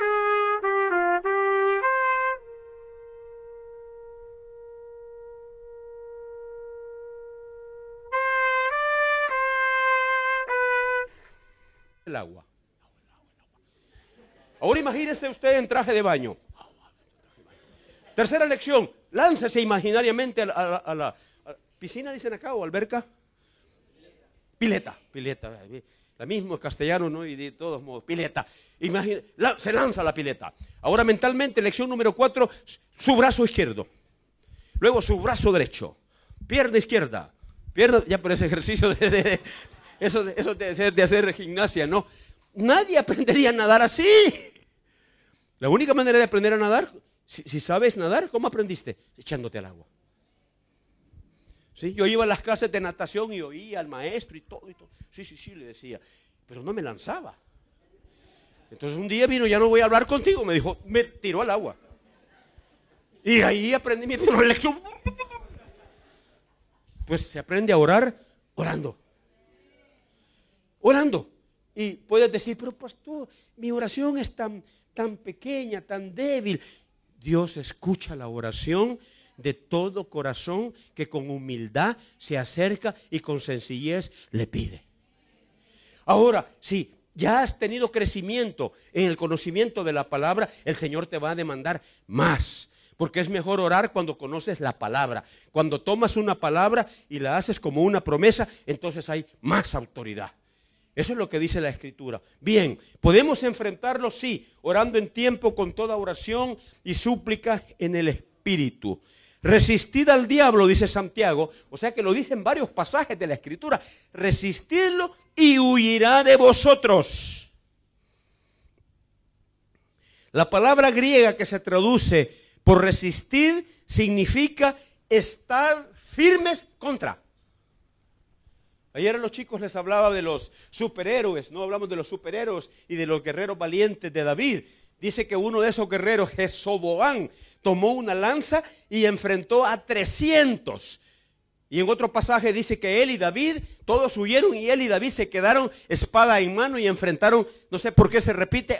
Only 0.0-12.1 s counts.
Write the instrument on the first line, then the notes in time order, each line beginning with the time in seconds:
trumpet
0.00 G#4
0.62 G4
0.90 F4
1.24 G4
1.81 C5
2.37 A#4
8.11 C5
8.70 D5
9.29 C5
10.48 B4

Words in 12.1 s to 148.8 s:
el agua. Ahora imagínese usted en traje de baño. Tercera lección, láncese imaginariamente a la, a la, a la piscina, dicen acá, o alberca. Pileta, pileta. La misma castellano, ¿no? Y de todos modos, pileta. Imagina, se lanza la pileta. Ahora mentalmente, lección número cuatro, su brazo izquierdo. Luego su brazo derecho. Pierna izquierda. Pierna, ya por ese ejercicio de, eso de, hacer, de hacer gimnasia, ¿no? Nadie aprendería a nadar así. La única manera de aprender a nadar, si, si sabes nadar, ¿cómo aprendiste? Echándote al agua. ¿Sí? Yo iba a las clases de natación y oía al maestro y todo, y todo. Sí, sí, sí, le decía. Pero no me lanzaba. Entonces un día vino, ya no voy a hablar contigo. Me dijo, me tiró al agua. Y ahí aprendí mi lección. Pues se aprende a orar orando. Orando. Y puedes decir, pero pastor, mi oración es tan, tan pequeña, tan débil. Dios escucha la oración de todo corazón que con humildad se acerca y con sencillez le pide. Ahora, si ya has tenido crecimiento en el conocimiento de la palabra, el Señor te va a demandar más. Porque es mejor orar cuando conoces la palabra. Cuando tomas una palabra y la haces como una promesa, entonces hay más autoridad. Eso es lo que dice la escritura. Bien, podemos enfrentarlo, sí, orando en tiempo con toda oración y súplica en el Espíritu. Resistid al diablo, dice Santiago, o sea que lo dicen varios pasajes de la escritura. Resistidlo y huirá de vosotros. La palabra griega que se traduce por resistir significa estar firmes contra. Ayer a los chicos les hablaba de los superhéroes, no hablamos de los superhéroes y de los guerreros valientes de David. Dice que uno de esos guerreros, Jesoboán, tomó una lanza y enfrentó a 300. Y en otro pasaje dice que él y David, todos huyeron y él y David se quedaron espada en mano y enfrentaron, no sé por qué se repite,